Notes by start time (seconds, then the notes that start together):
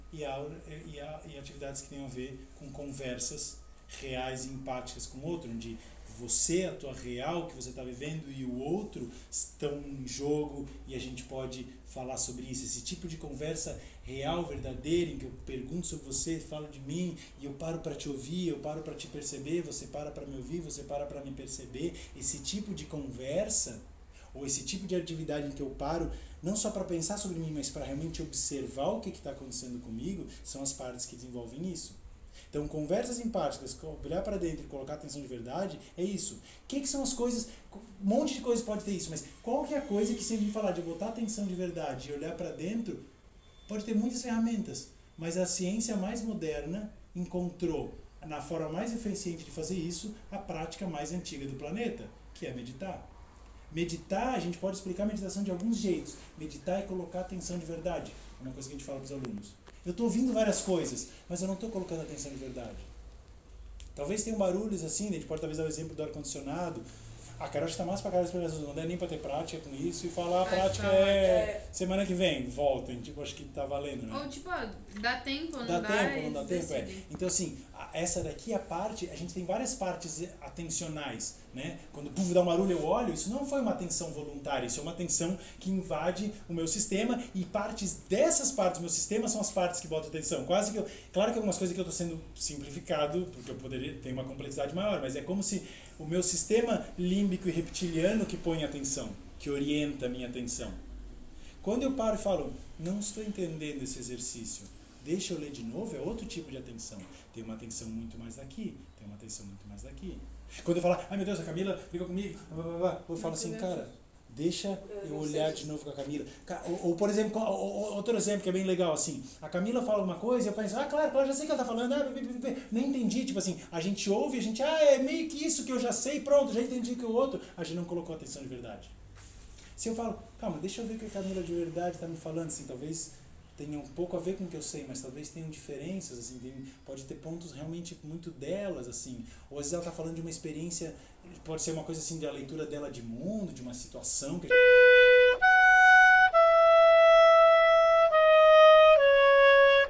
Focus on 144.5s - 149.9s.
144.50 B4
145.40 F#5
146.32 E5
148.10 D#5
148.97 C#5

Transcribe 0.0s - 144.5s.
e, e, e atividades que têm a ver com conversas reais e empáticas com o outro, onde você, a tua real que você está vivendo e o outro estão em jogo e a gente pode falar sobre isso. Esse tipo de conversa real, verdadeira, em que eu pergunto sobre você, falo de mim e eu paro para te ouvir, eu paro para te perceber, você para para me ouvir, você para para me perceber. Esse tipo de conversa ou esse tipo de atividade em que eu paro não só para pensar sobre mim, mas para realmente observar o que está acontecendo comigo, são as partes que desenvolvem isso. Então, conversas empáticas, olhar para dentro e colocar atenção de verdade, é isso. O que, que, são as coisas? Um monte de coisas pode ter isso, mas qual que é a coisa que, se a gente falar de botar atenção de verdade e olhar para dentro, pode ter muitas ferramentas, mas a ciência mais moderna encontrou, na forma mais eficiente de fazer isso, a prática mais antiga do planeta, que é meditar. Meditar, a gente pode explicar a meditação de alguns jeitos. Meditar é colocar atenção de verdade. É uma coisa que a gente fala para os alunos. Eu estou ouvindo várias coisas, mas eu não estou colocando atenção de verdade. Talvez tenham barulhos assim, a gente pode talvez dar o exemplo do ar-condicionado. A Carol está mais para cara das pessoas, não dá nem para ter prática com isso e falar a prática é, é semana que vem, volta. Tipo, acho que tá valendo, né? Ou tipo, dá tempo, não dá? Dá tempo, não dá tempo, é. Então assim, essa daqui é a parte, a gente tem várias partes atencionais, né? Quando puf, dá um barulho eu olho, isso não foi uma atenção voluntária, isso é uma atenção que invade o meu sistema e partes dessas partes do meu sistema são as partes que botam atenção. Quase que eu, claro que algumas coisas que eu estou sendo simplificado, porque eu poderia ter uma complexidade maior, mas é como se o meu sistema límbico e reptiliano que põe atenção, que orienta a minha atenção. Quando eu paro e falo, não estou entendendo esse exercício, deixa eu ler de novo, é outro tipo de atenção. Tem uma atenção muito mais daqui, tem uma atenção muito mais daqui. Quando eu falar, ai meu Deus, a Camila fica comigo, eu falo assim, cara, Deixa eu olhar de novo com a Camila. Ou, ou por exemplo, outro exemplo que é bem legal, assim, a Camila fala uma coisa e eu penso, ah, claro, claro, já sei o que ela tá falando, ah, nem entendi, tipo assim, a gente ouve, a gente, ah, é meio que isso que eu já sei, pronto, já entendi que o outro, a gente não colocou atenção de verdade. Se eu falo, calma, deixa eu ver o que a Camila de verdade está me falando, assim, talvez tenha um pouco a ver com o que eu sei, mas talvez tenham diferenças, assim, tem, pode ter pontos realmente muito delas, assim, ou às vezes ela está falando de uma experiência, pode ser uma coisa assim, da leitura dela de mundo, de uma situação que a